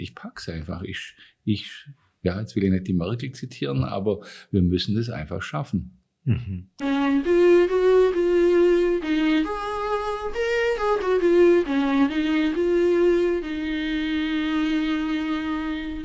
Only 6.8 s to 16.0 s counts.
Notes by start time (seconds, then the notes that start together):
6.80 C#4
7.25 F4
7.68 F#4
8.13 F4
9.02 D#4
9.44 G#4
10.34 A#4
10.77 G#4
11.01 F#4
11.20 F4
11.65 C#4
12.09 D#4
12.54 F4
13.42 D#4